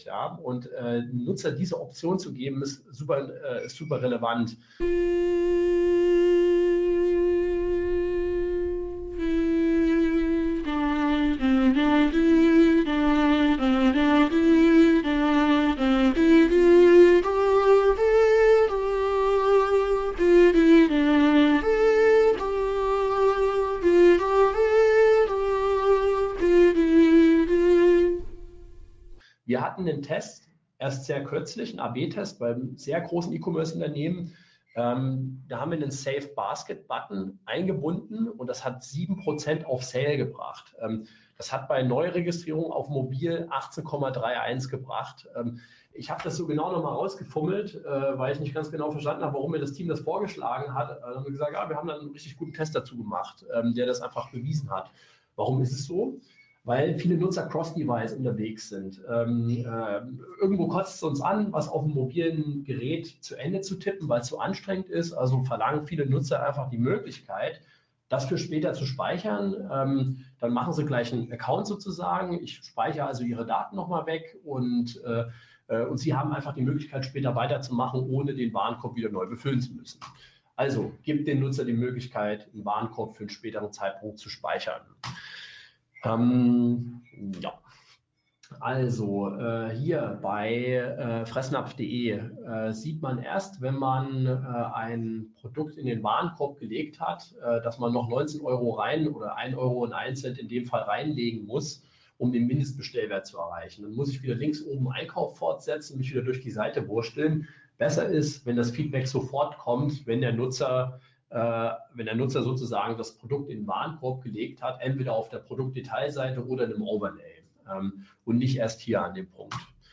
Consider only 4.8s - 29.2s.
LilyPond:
\new Staff \with { instrumentName = "viola" } { \time 4/4 \tempo 4 = 82 f'1~ | f'2 e'2 | d'4 c'8 d'8 e'4 d'4 | c'8 d'8 e'4 d'4 c'8 e'8 |
f'4 g'4 a'4 g'4~ | g'4 f'8 e'8 d'4 a'4 | g'2 f'8 g'8 a'4 | g'4. f'8 e'4 f'4 | }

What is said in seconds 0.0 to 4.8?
Ja? Und äh, Nutzer diese Option zu geben, ist super, äh, ist super relevant.